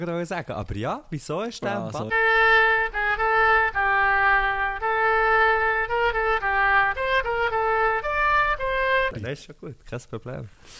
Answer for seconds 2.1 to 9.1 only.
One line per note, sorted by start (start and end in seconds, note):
2.10 2.89 A4
2.93 3.17 G#4
3.17 3.71 A4
3.74 4.80 G4
4.80 5.88 A4
5.88 6.13 A#4
6.13 6.40 A4
6.40 6.95 G4
6.96 7.23 C5
7.24 7.50 A#4
7.50 8.02 A4
8.02 8.56 D5
8.58 9.11 C5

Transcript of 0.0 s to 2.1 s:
ich sagen. Aber ja, wieso ist der Ah, am Baden?